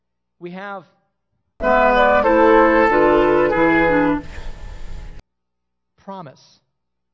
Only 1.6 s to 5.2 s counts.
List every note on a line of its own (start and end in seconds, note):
1.60 2.25 G#3
1.60 2.24 B3
1.60 2.23 B4
1.60 1.92 E5
1.95 2.23 D5
2.23 2.88 A3
2.23 2.88 E4
2.23 3.49 A4
2.23 2.88 C5
2.88 3.53 D3
2.88 3.52 F4
2.88 4.19 B4
3.49 4.18 E3
3.49 3.85 E4
3.49 4.14 G#4
3.88 4.20 D4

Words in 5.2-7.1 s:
promise.